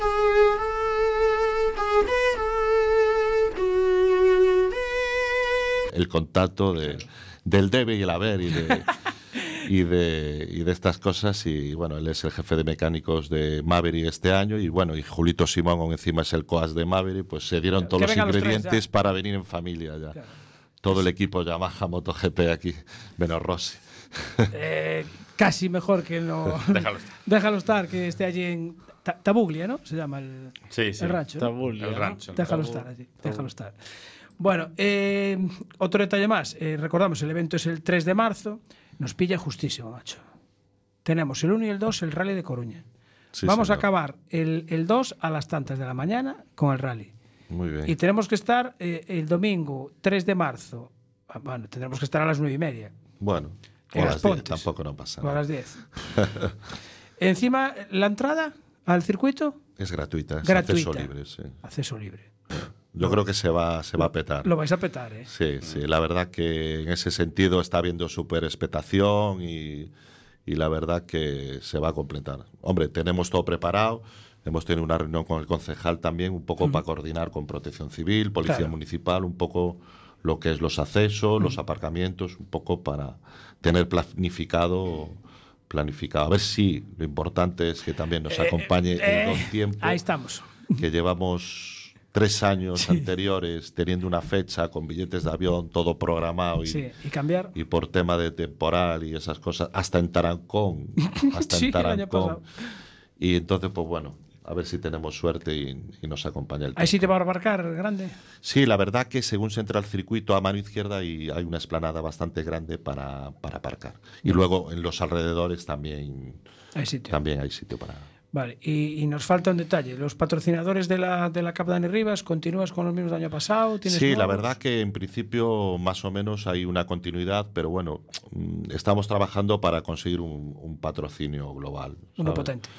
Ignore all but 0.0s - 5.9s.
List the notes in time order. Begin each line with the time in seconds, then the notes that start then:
0.00 G#4
0.58 A4
1.76 G#4
2.07 B4
2.35 A4
3.56 F#4
4.71 B4